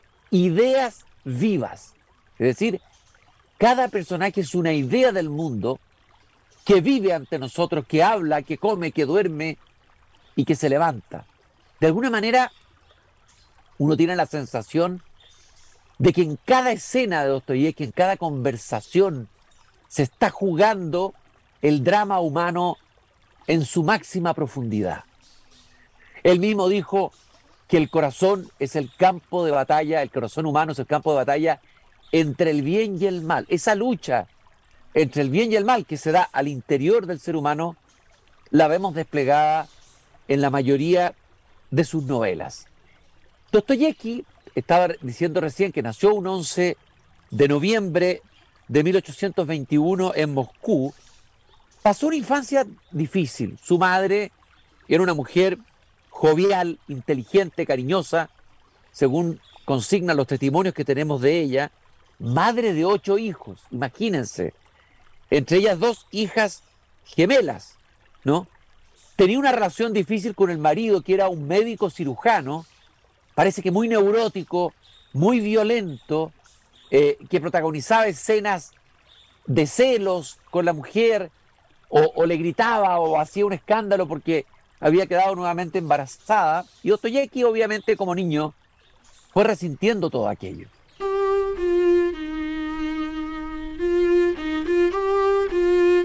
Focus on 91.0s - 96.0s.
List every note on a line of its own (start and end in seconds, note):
91.00 91.56 G4
91.57 92.13 F4
92.13 93.78 D#4
93.78 94.34 F4
94.37 94.65 D#4
94.66 94.91 F4
94.91 95.47 G4
95.51 96.05 F4